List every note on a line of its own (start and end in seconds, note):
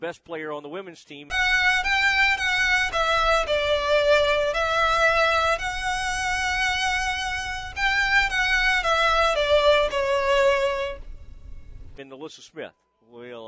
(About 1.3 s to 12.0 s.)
1.30 1.83 F#5
1.83 2.37 G5
2.37 2.90 F#5
2.92 3.46 E5
3.46 4.53 D5
4.53 5.58 E5
5.58 7.72 F#5
7.76 8.29 G5
8.30 8.83 F#5
8.83 9.35 E5
9.35 9.89 D5
9.90 10.97 C#5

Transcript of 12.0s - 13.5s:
in NaLyssa Smith. We'll